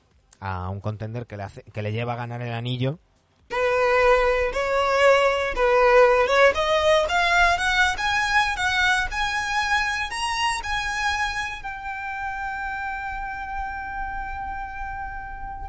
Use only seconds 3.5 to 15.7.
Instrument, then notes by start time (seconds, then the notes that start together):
violin
3.50 B4
4.52 C#5
5.55 B4
6.27 C#5
6.55 D#5
7.08 F5
7.57 F#5
7.97 G#5
8.56 F#5
9.11 G#5
10.10 A#5
10.63 G#5
11.62 G5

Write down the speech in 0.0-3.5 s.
a un contender que le, hace, que le lleva a ganar el anillo,